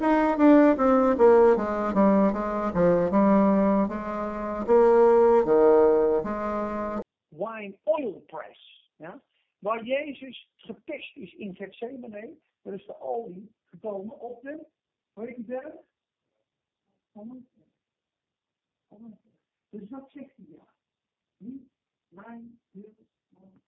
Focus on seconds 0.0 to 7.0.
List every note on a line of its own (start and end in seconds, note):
0.00 0.37 D#4
0.37 0.76 D4
0.77 1.15 C4
1.18 1.56 A#3
1.56 1.93 G#3
1.93 2.32 G3
2.32 2.71 G#3
2.73 3.10 F3
3.10 3.88 G3
3.88 4.66 G#3
4.66 5.44 A#3
5.44 6.22 D#3
6.23 7.01 G#3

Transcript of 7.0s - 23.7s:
wine oil press. Waar Jezus getest is in Gethsemane, er is de olie gekomen op de, hoe heet die berg? Dus wat zegt hij ja? Niet mijn wil, maar